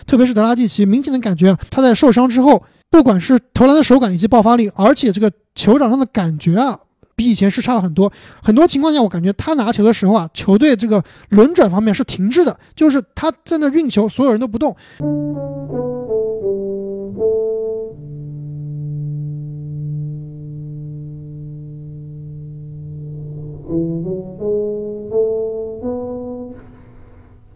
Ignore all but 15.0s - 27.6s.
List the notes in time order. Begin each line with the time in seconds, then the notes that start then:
15.00 D4
15.33 C#4
15.72 B3
16.07 A3
16.41 G3
17.18 A3
17.90 D3
23.68 E3
24.03 F#3
24.38 G#3
25.10 A3
25.81 B3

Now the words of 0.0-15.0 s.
特别是德拉季奇，明显的感觉他在受伤之后，不管是投篮的手感以及爆发力，而且这个球场上的感觉啊，比以前是差了很多。很多情况下，我感觉他拿球的时候啊，球队这个轮转方面是停滞的，就是他在那运球，所有人都不动。